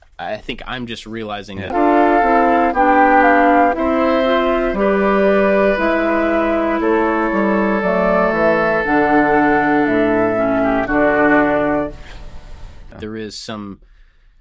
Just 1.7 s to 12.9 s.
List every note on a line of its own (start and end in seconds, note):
1.70 2.22 D4
1.70 2.21 F4
1.70 2.73 A4
1.70 2.73 F5
2.22 2.72 C4
2.22 2.73 E4
2.72 3.74 B3
2.72 3.71 D4
2.72 3.75 G4
2.72 3.22 G5
3.22 3.73 F5
3.71 4.73 C4
3.71 4.22 E4
3.71 4.79 C5
3.71 4.76 E5
4.24 4.75 F4
4.73 5.75 G3
4.73 5.76 G4
4.73 6.80 B4
4.73 5.78 D5
5.77 6.80 G#3
5.77 7.80 E4
5.77 6.80 E5
6.80 7.31 A3
6.80 10.61 A4
6.80 7.81 C#5
7.31 7.82 G3
7.81 8.31 F#3
7.81 8.84 A3
7.81 8.32 D5
8.31 8.82 E3
8.31 8.84 E5
8.84 9.85 D3
8.84 10.35 D4
8.84 9.86 F#5
9.85 10.85 A2
9.85 10.88 E5
10.35 10.86 C#4
10.63 10.86 G4
10.85 11.87 D3
10.85 11.90 D4
10.85 11.88 F#4
10.85 11.92 D5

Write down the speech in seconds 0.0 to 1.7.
I think I'm just realizing yeah.